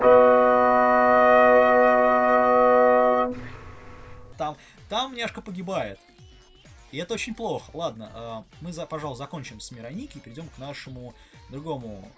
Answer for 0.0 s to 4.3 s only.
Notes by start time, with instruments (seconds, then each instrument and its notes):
0.00 tuba B3, trombone F#4, horn B4, trumpet D#5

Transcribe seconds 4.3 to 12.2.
Там, там няшка погибает. И это очень плохо. Ладно, э, мы, за, пожалуй, закончим с Мироники и перейдем к нашему другому